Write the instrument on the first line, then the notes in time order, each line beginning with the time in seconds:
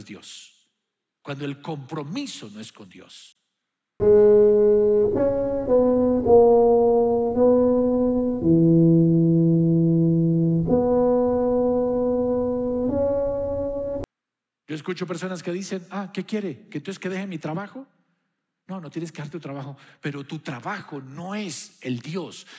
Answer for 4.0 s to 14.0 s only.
tuba
4.00 G#3
5.14 C#4
5.67 B3
6.25 A#3
7.34 B3
8.41 E3
10.68 B3
12.88 C#4